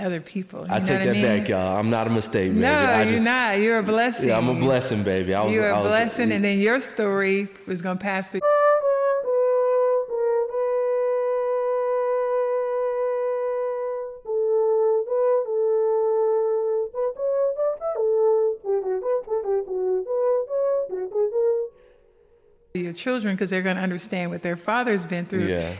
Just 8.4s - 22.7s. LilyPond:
\new Staff \with { instrumentName = "horn" } { \time 4/4 \tempo 4 = 144 d''4 cis''4 b'2 | ais'4 b'2.~ | b'1~ | b'2 a'2 |
b'4 a'2.~ | a'8 b'8 cis''4 d''8 e''8 a'4~ | a'8 g'8 fis'8 b'8 a'8 g'8 fis'4 | b'4 cis''4 fis'8 gis'8 ais'4 | }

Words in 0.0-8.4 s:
other people. You I know take what that I mean? back, y'all. I'm not a mistake baby. No, I you're not. You're a blessing. Yeah, I'm a blessing, baby. I was, You're a was- blessing, and then your story was going to pass through